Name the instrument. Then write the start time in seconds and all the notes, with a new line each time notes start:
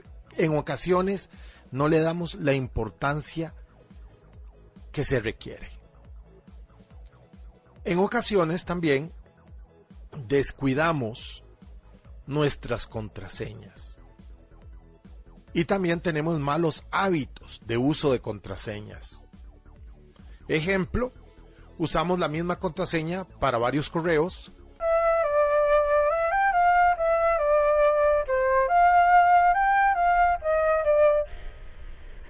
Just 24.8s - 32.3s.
flute
24.80 E5
25.23 D5
26.09 E5
26.31 G5
26.52 F5
26.96 E5
27.38 D5
28.27 C5
28.68 F5
29.53 G5
29.94 F5
30.42 D#5
30.84 D5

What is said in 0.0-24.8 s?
en ocasiones no le damos la importancia que se requiere. En ocasiones también descuidamos nuestras contraseñas. Y también tenemos malos hábitos de uso de contraseñas. Ejemplo, usamos la misma contraseña para varios correos,